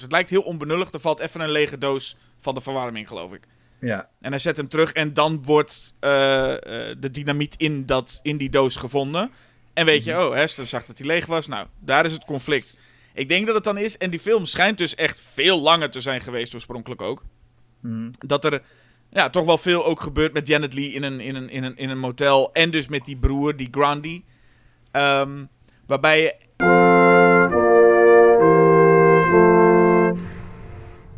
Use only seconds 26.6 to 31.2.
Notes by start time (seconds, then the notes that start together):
26.60 F3 C4 A4 F5
27.48 A#3 F4 D5
28.38 E3 G4 C5
29.24 F3 A3 F4